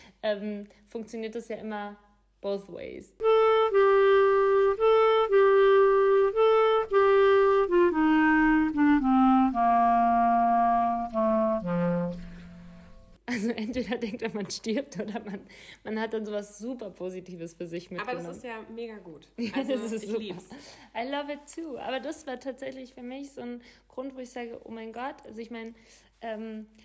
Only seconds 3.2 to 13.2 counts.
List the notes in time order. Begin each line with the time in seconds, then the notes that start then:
3.20 A4
3.71 G4
4.77 A4
5.29 G4
6.32 A4
6.90 G4
7.68 F4
7.91 D#4
8.73 D4
8.99 C4
9.52 A#3
11.10 A3
11.61 F3